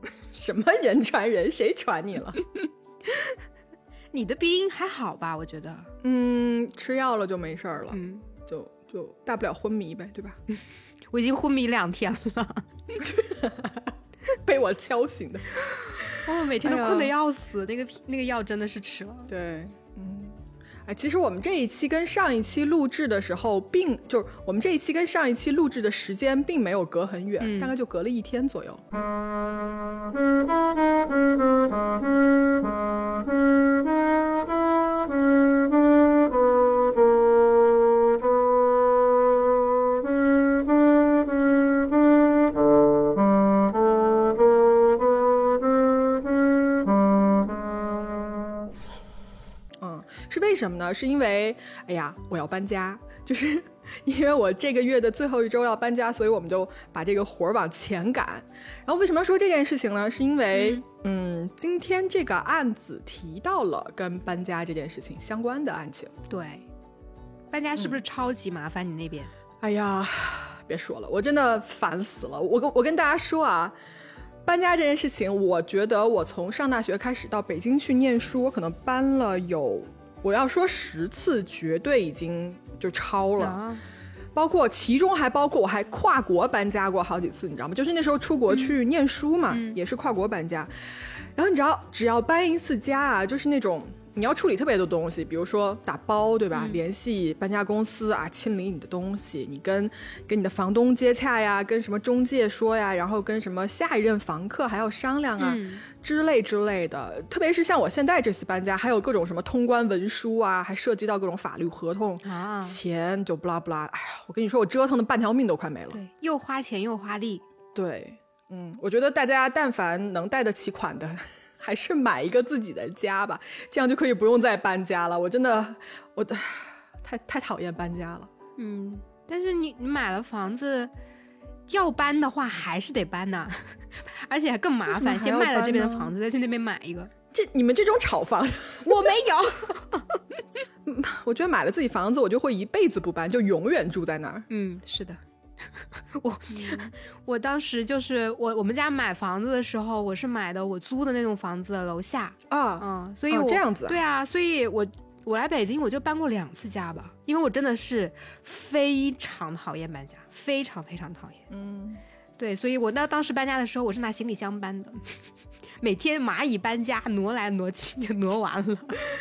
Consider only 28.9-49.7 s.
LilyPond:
\new Staff \with { instrumentName = "bassoon" } { \time 4/4 \tempo 4 = 97 gis2 cis'8 e'8 dis'8 cis'8 | c'8 gis8 cis'4 gis4 cis'4 | dis'4 e'4 cis'4 d'4 | b4 ais2 b4~ |
b2 cis'4 d'4 | cis'4 d'4 d4 g4 | a4 ais4 b4 c'4 | cis'4 g4 gis2 | }